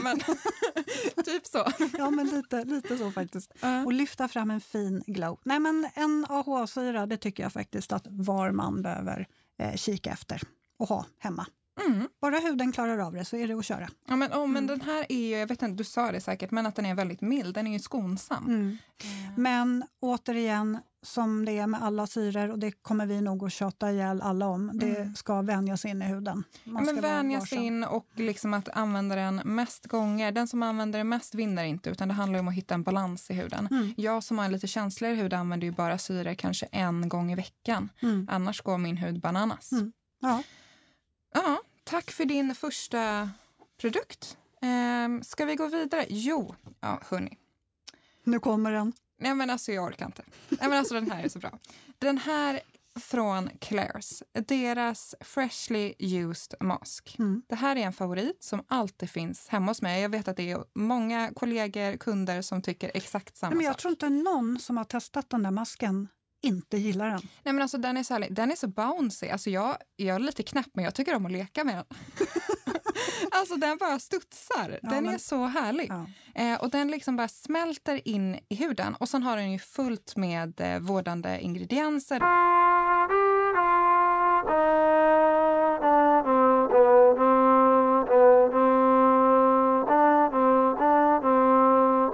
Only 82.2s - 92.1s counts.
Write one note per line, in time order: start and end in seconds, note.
82.20 83.09 F4
83.09 83.54 G4
83.54 84.44 F4
84.48 85.81 D#4
85.81 86.24 D4
86.24 86.69 C4
86.71 87.16 B3
87.16 88.06 C4
88.07 88.51 B3
88.51 89.86 C4
89.88 90.31 D4
90.31 90.76 C4
90.79 91.21 D4
91.21 92.11 C4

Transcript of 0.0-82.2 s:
Men typ så. Ja, men lite, lite så faktiskt. Ja. Och lyfta fram en fin glow. Nej, men en AHA-syra, det tycker jag faktiskt att var man behöver eh, kika efter och ha hemma. Mm. Bara huden klarar av det så är det att köra. Ja, men, oh, Mm. men den här är ju, jag vet inte, du sa det säkert, men att den är väldigt mild. Den är ju skonsam. Mm. Men återigen, som det är med alla syror, och det kommer vi nog att tjata ihjäl alla om, det ska vänjas in i huden. Ja, Man men ska vara vänja varsam. sig in och liksom att använda den mest gånger. Den som använder den mest vinner inte, utan det handlar om att hitta en balans i huden. Mm. Jag som har en lite känsligare hud använder ju bara syre kanske en gång i veckan. Mm. Annars går min hud bananas. Mm. Ja. Ja, tack för din första produkt. Ehm, ska vi gå vidare? Jo, ja, hörni. Nu kommer den. Nej men alltså jag orkar inte. Nej men alltså den här är så bra. Den här från Claire's, deras Freshly Used Mask. Mm. Det här är en favorit som alltid finns hemma hos mig. Jag vet att det är många kollegor, kunder som tycker exakt samma Nej, men jag sak. tror inte någon som har testat den där masken inte gillar den. Nej men alltså den är så, härlig. den är så bouncy. Alltså jag, jag är lite knäpp men jag tycker om att leka med den. alltså den bara studsar. Ja, den men- är så härlig. Ja. Eh, och den liksom bara smälter in i huden. Och sen har den ju fullt med eh, vårdande ingredienser.